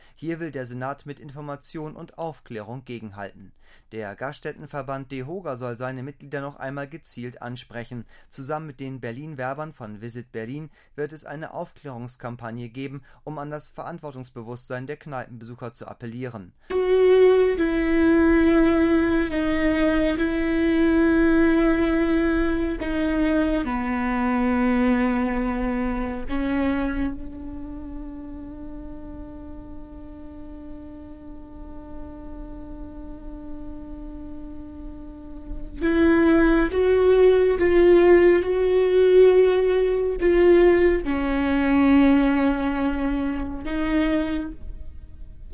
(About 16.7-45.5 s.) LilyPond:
\new Staff \with { instrumentName = "viola" } { \time 4/4 \tempo 4 = 69 fis'4 e'2 dis'4 | e'2. dis'4 | b2. cis'4 | d'1~ |
d'1~ | d'2 e'4 fis'4 | f'4 fis'2 f'4 | cis'2. dis'4 | }